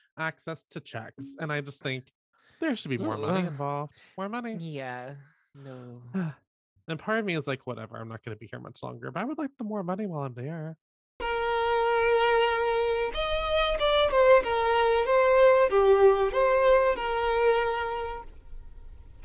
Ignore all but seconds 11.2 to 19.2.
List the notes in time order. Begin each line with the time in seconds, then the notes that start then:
11.20 A#4
13.14 D#5
13.79 D5
14.11 C5
14.43 A#4
15.06 C5
15.69 G4
16.32 C5
16.95 A#4